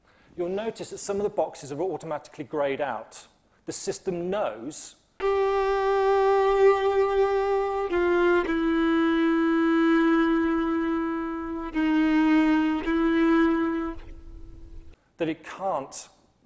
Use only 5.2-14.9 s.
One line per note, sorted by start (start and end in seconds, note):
5.20 7.89 G4
7.89 8.44 F4
8.46 11.73 E4
11.73 12.82 D#4
12.85 13.94 E4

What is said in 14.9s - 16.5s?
that it can't